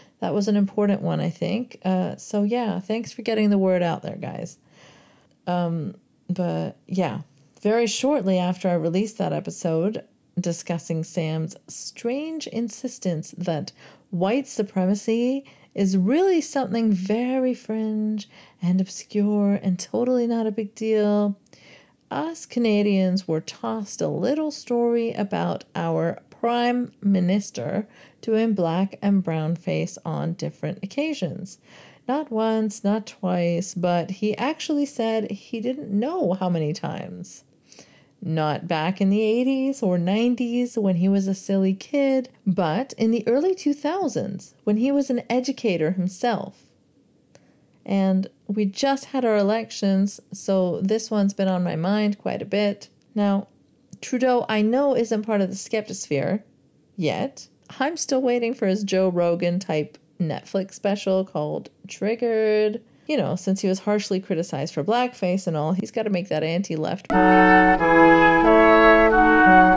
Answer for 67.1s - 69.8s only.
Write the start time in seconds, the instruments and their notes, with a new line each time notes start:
67.10 bassoon F#3, clarinet D#4, oboe A4, flute F#5
67.77 bassoon E3, clarinet E4, oboe G#4, flute G#5
68.41 bassoon A3, oboe C#5, flute E5
69.10 clarinet D#4, oboe F#4, flute F#5
69.45 bassoon F#3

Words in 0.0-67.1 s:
That was an important one, I think. Uh, so, yeah, thanks for getting the word out there, guys. Um, but yeah, very shortly after I released that episode discussing Sam's strange insistence that white supremacy is really something very fringe and obscure and totally not a big deal, us Canadians were tossed a little story about our Prime Minister doing black and brown face on different occasions. Not once, not twice, but he actually said he didn't know how many times. Not back in the 80s or 90s when he was a silly kid, but in the early 2000s when he was an educator himself. And we just had our elections, so this one's been on my mind quite a bit. Now, Trudeau, I know, isn't part of the skeptosphere yet. I'm still waiting for his Joe Rogan type Netflix special called Triggered you know, since he was harshly criticized for blackface and all, he's got to make that anti left